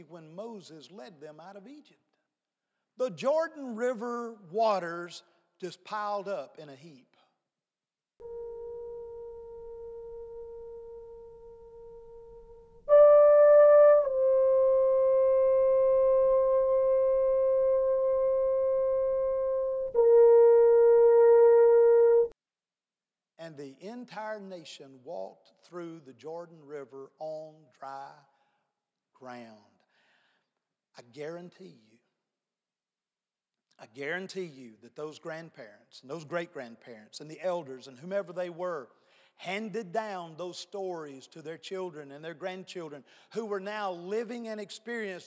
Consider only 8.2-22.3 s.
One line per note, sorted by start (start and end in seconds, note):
8.20 12.88 A#4
12.88 14.04 D5
14.04 19.93 C5
19.94 22.30 A#4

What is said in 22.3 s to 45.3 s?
And the entire nation walked through the Jordan River on dry ground. I guarantee you, I guarantee you that those grandparents and those great grandparents and the elders and whomever they were handed down those stories to their children and their grandchildren who were now living an experience